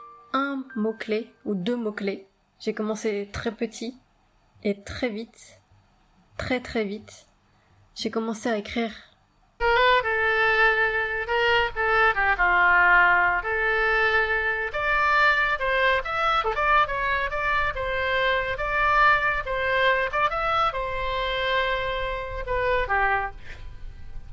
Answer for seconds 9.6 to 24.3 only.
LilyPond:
\new Staff \with { instrumentName = "oboe" } { \time 4/4 \tempo 4 = 140 b'4 a'2. | ais'4 a'4 g'8 f'4.~ | f'4 a'2. | d''2 c''4 e''4 |
a'16 d''8. cis''4 d''4 c''4~ | c''4 d''2 c''4~ | c''8 d''8 e''4 c''2~ | c''2 b'4 g'4 | }